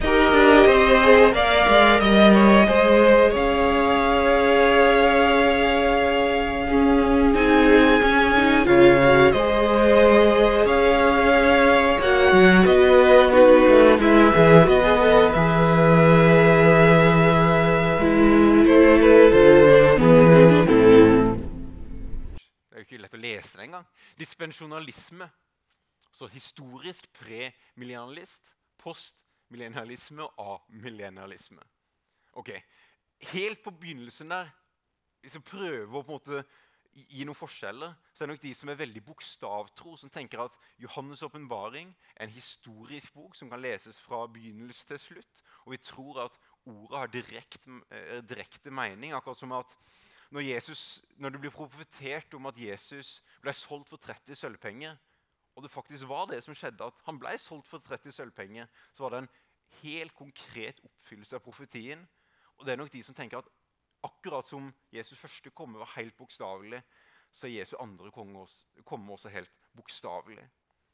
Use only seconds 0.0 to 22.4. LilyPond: <<
  \new Staff \with { instrumentName = "violin" } { \time 4/4 \tempo 4 = 90 dis''2 f''4 dis''4~ | dis''4 f''2.~ | f''2. gis''4~ | gis''4 f''4 dis''2 |
f''2 fis''4 dis''4 | b'4 e''4 dis''4 e''4~ | e''1 | c''8 b'8 c''4 b'4 a'4 | }
  \new Staff \with { instrumentName = "violin" } { \time 4/4 ais'4 c''4 d''4 dis''8 cis''8 | c''4 cis''2.~ | cis''2 gis'2~ | gis'4 cis''4 c''2 |
cis''2. b'4 | fis'4 b'2.~ | b'1 | a'2 gis'4 e'4 | }
  \new Staff \with { instrumentName = "viola" } { \time 4/4 g'4. gis'8 ais'2 | gis'1~ | gis'2 cis'4 dis'4 | cis'8 dis'8 f'8 fis'8 gis'2~ |
gis'2 fis'2 | dis'4 e'8 gis'8 fis'16 gis'16 a'8 gis'4~ | gis'2. e'4~ | e'4 f'8 d'8 b8 c'16 d'16 c'4 | }
  \new Staff \with { instrumentName = "cello" } { \time 4/4 dis'8 d'8 c'4 ais8 gis8 g4 | gis4 cis'2.~ | cis'2. c'4 | cis'4 cis4 gis2 |
cis'2 ais8 fis8 b4~ | b8 a8 gis8 e8 b4 e4~ | e2. gis4 | a4 d4 e4 a,4 | }
>>